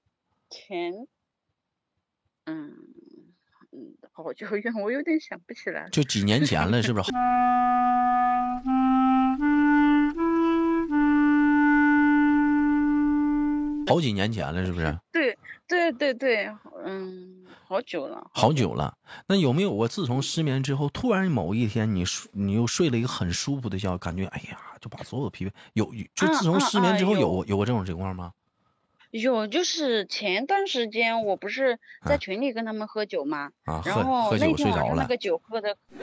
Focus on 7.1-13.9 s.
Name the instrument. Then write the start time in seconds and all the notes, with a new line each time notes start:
clarinet
7.10 B3
8.63 C4
9.37 D4
10.14 E4
10.87 D4